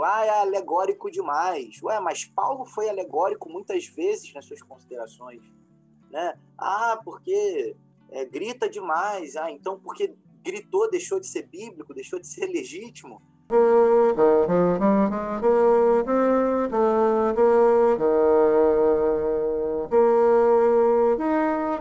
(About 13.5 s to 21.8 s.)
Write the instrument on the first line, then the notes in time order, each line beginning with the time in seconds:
bassoon
13.50 A#3
14.15 D#3
14.47 F3
14.79 G3
15.09 G#3
15.41 A#3
16.05 C4
16.71 A3
17.35 A#3
17.97 D#3
19.90 A#3
21.17 D#4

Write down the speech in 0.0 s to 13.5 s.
Ah, é alegórico demais. Ué, mas Paulo foi alegórico muitas vezes nas suas considerações, né? Ah, porque é, grita demais. Ah, então porque gritou deixou de ser bíblico, deixou de ser legítimo.